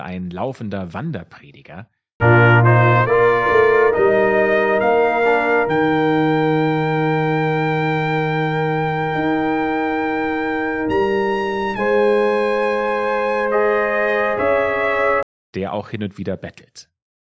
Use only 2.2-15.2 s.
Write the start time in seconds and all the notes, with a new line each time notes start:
2.20 A#2 D4 F4 A#4
2.64 D#4 C5
3.06 A#3 F4 A#4 D5
3.51 A3
3.92 G3 D#4 D#5
4.80 A#3 F5
5.24 D4
5.66 D#3 D#4 G5
9.14 D#4
10.88 G3 A#5
11.75 G#3 C5 G#5
13.50 G#4 D#5
14.38 C#4 C#5 E5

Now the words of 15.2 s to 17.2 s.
der auch hin und wieder bettelt.